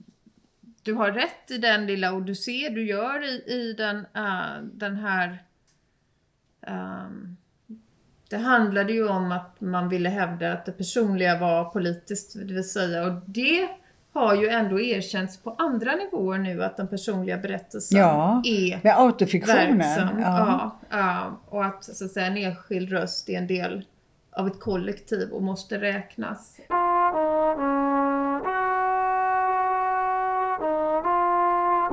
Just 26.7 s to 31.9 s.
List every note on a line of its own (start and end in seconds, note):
26.70 27.13 F4
27.13 27.56 D#4
27.56 28.43 C#4
28.44 30.60 F#4
30.60 31.03 D#4
31.03 31.90 F4